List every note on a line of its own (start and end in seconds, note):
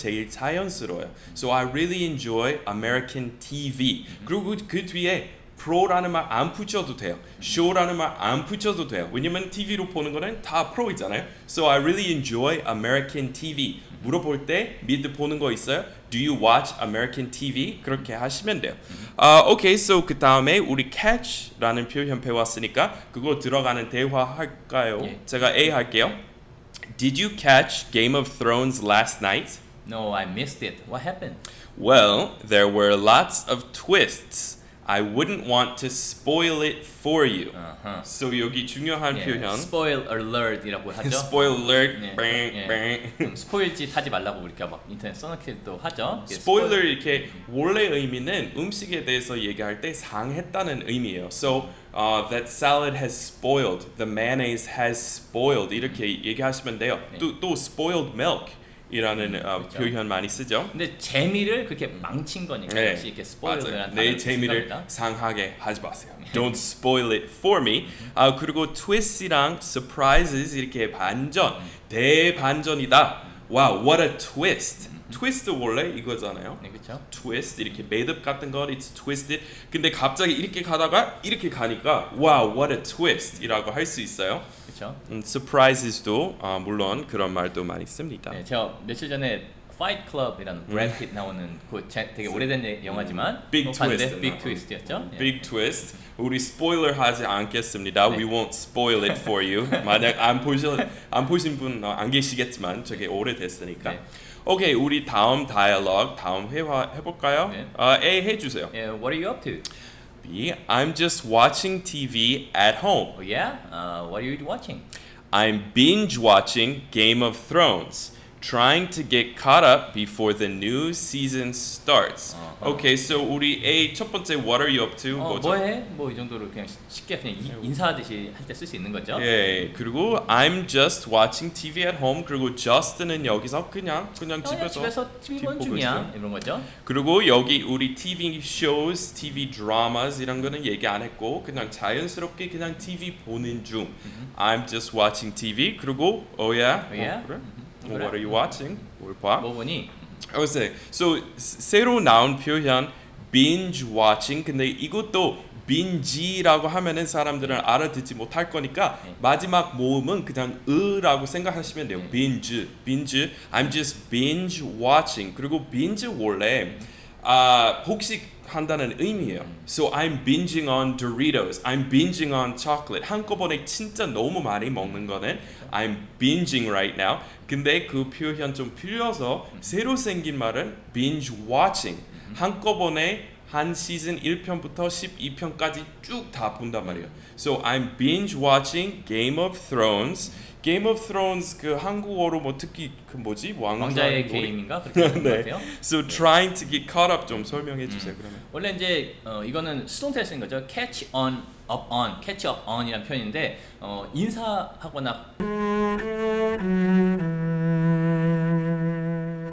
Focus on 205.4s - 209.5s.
205.40 205.99 G#3
206.00 206.58 A3
206.59 207.18 F#3
207.18 209.52 E3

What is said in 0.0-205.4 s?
제일 자연스러워요. So I really enjoy American TV. 그리고 그 뒤에 프로라는 말안 붙여도 돼요. 쇼라는 말안 붙여도 돼요. 왜냐면 TV로 보는 거는 다 프로이잖아요. So I really enjoy American TV. 물어볼 때 미드 보는 거 있어요? Do you watch American TV? 그렇게 하시면 돼요. 아, 오케이. So 그 다음에 우리 catch라는 표현 배웠으니까 그거 들어가는 대화 할까요? 예. 제가 A 할게요. Did you catch Game of Thrones last night? No, I missed it. What happened? Well, there were lots of twists. I wouldn't want to spoil it for you. 어허. So 여기 중요한 예, 표현. spoil alert이라고 하죠. Spoil alert. 예, bang, 예. bang. 음, 스포일짓 하지 말라고 우리가 막 인터넷 써놓기도 하죠. 이게 스포일러 이렇게 원래 의미는 음식에 대해서 얘기할 때 상했다는 의미예요. So uh, that salad has spoiled. The mayonnaise has spoiled. 이렇게 얘기하시면 돼요. 또, 또 spoiled milk 이라는 어, 그렇죠. 표현 많이 쓰죠. 근데 재미를 그렇게 망친 거니까 네, 역시 이렇게 맞아요. 스포일러라는 내 단어를 재미를. 상하게 하지 마세요. Don't spoil it for me. 아 그리고 twist이랑 surprises 이렇게 반전, 대반전이다. wow, what a twist. Twist 원래 이거잖아요. 네, 그렇죠. twist 이렇게 up 같은 건 it's twisted. 근데 갑자기 이렇게 가다가 이렇게 가니까 wow, what a twist이라고 할수 있어요. 그렇죠. 음, surprises도 아, 물론 그런 말도 많이 씁니다. 네, 제가 며칠 전에 Fight Club이라는 브래드 핏 나오는 그 제- 되게 오래된 예- 영화지만 봤는데 twist. 빅 트위스트였죠. 예. Big twist. 우리 스포일러 하지 않겠습니다. 네. We won't spoil it for you. 만약 안 보신 안 보신 분안 계시겠지만 저게 오래됐으니까. 네. 오케이, 우리 다음 다이얼로그 다음 회화 해볼까요? 네. 아, A 해주세요. 예, What are you up to? B. I'm just watching TV at home. Oh yeah? Uh, what are you watching? I'm binge watching Game of Thrones, Trying to get caught up before the new season starts. 어허. Okay, so 우리 A 첫 번째 What are you up to? 어, 뭐죠? 뭐해? 뭐이 정도로 그냥 쉽게 그냥 이- 인사하듯이 할때쓸수 있는 거죠. 예, 그리고 I'm just watching TV at home. 그리고 just는 여기서 그냥 그냥 그냥 집에서 집에서 TV 보는 보고 중이야 있어요. 이런 거죠. 그리고 여기 우리 TV shows, TV dramas 이런 거는 얘기 안 했고 그냥 자연스럽게 그냥 TV 보는 중. I'm just watching TV. 그리고 oh yeah, Oh yeah? 어, 그래? 음, 뭐, 그래? What are you watching? 뭘 봐? 뭐 보니? I would say so 스- 새로 나온 표현 binge watching 근데 이것도 binge라고 하면은 사람들은 알아듣지 못할 거니까 네. 마지막 모음은 그냥 으라고 생각하시면 돼요. 네. binge, binge. I'm just binge watching. 그리고 binge 원래 아 복식 한다는 의미예요. So I'm binging on Doritos. I'm binging on chocolate. 한꺼번에 진짜 너무 많이 먹는 거는 I'm binging right now. 근데 그 표현 좀 풀려서 새로 생긴 말은 binge watching. 한꺼번에 한 시즌 1편부터 12편까지 쭉다 본단 말이에요. So I'm binge watching Game of Thrones. Game of Thrones 그 한국어로 뭐 특히 그 뭐지 왕좌의 왕자의 놀이? 게임인가 그렇게 네. 같아요. So trying to get caught up 좀 설명해 주세요 그러면. 원래 이제 어, 이거는 수동태를 쓴 거죠. catch on, up on, catch up on이라는 표현인데 어, 인사하거나